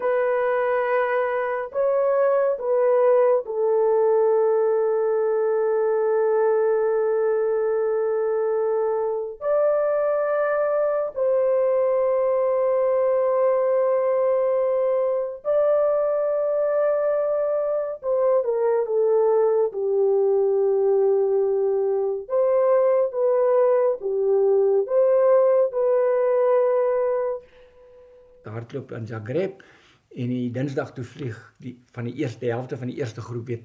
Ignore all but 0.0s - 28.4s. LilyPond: \new Staff \with { instrumentName = "horn" } { \time 4/4 \tempo 4 = 70 b'2 cis''4 b'4 | a'1~ | a'2. d''4~ | d''4 c''2.~ |
c''2 d''2~ | d''4 c''8 ais'8 a'4 g'4~ | g'2 c''4 b'4 | g'4 c''4 b'2 | }